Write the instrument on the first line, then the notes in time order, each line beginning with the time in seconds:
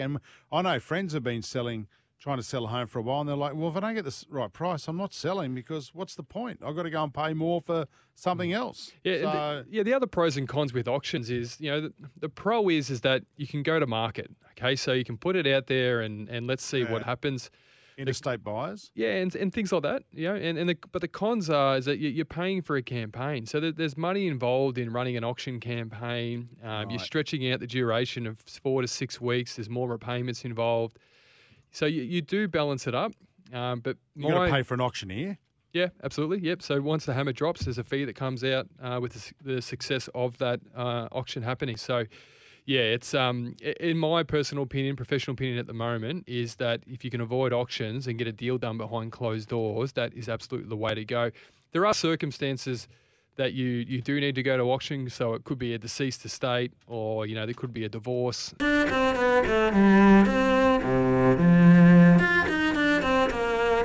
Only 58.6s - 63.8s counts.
cello
58.60 D4
58.89 C4
59.15 B3
59.46 A3
59.72 G3
60.25 C4
60.83 C3
61.37 F3
62.19 F4
62.48 D#4
62.74 D4
63.02 C4
63.30 A#3